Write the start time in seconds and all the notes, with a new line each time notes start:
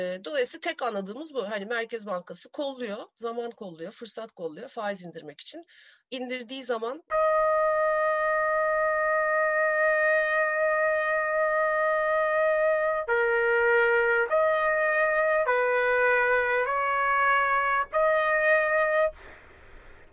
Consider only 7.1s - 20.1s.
7.10 D#5
13.08 A#4
14.29 D#5
15.46 B4
16.65 C#5
17.92 D#5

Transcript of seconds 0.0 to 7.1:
dolayısıyla tek anladığımız bu. Hani Merkez Bankası kolluyor, zaman kolluyor, fırsat kolluyor faiz indirmek için. İndirdiği zaman